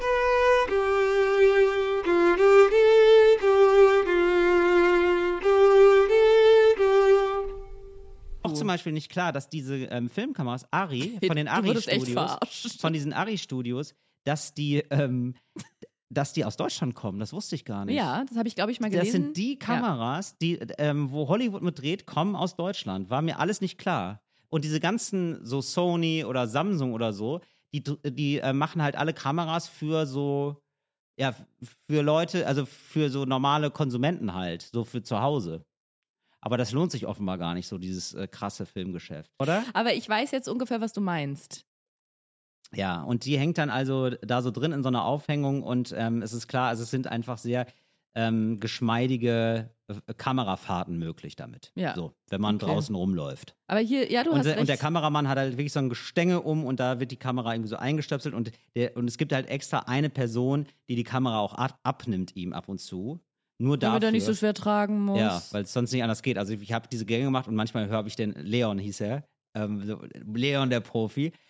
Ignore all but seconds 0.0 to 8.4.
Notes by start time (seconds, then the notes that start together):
0.00 B4
0.69 G4
2.05 F4
2.37 G4
2.71 A4
3.41 G4
4.05 F4
5.42 G4
6.09 A4
6.77 G4